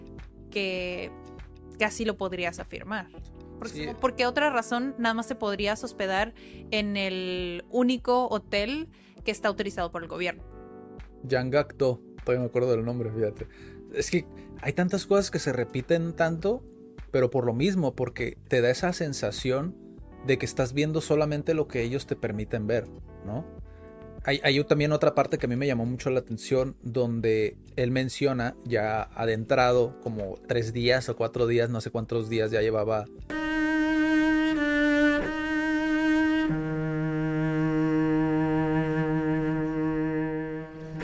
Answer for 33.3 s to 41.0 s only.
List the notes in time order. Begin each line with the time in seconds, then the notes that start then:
33.30 D#4
34.56 D4
35.24 D#4
36.49 D#3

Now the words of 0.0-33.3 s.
que casi lo podrías afirmar. Porque, ¿Por qué otra razón nada más te podrías hospedar en el único hotel que está autorizado por el gobierno? Yangakdo, todavía me acuerdo del nombre, fíjate. Es que hay tantas cosas que se repiten tanto, pero por lo mismo, porque te da esa sensación de que estás viendo solamente lo que ellos te permiten ver, ¿no? Hay, también otra parte que a mí me llamó mucho la atención donde él menciona ya adentrado como tres días o cuatro días, no sé cuántos días ya llevaba